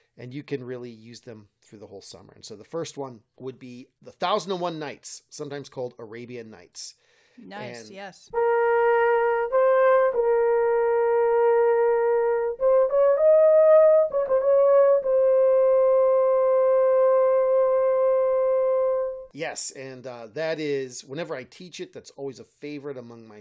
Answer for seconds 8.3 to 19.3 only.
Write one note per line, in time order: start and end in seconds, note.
8.33 9.51 A#4
9.51 10.12 C5
10.14 12.59 A#4
12.59 12.89 C5
12.89 13.17 C#5
13.17 14.09 D#5
14.10 14.26 C#5
14.28 14.41 C5
14.41 15.02 C#5
15.02 19.31 C5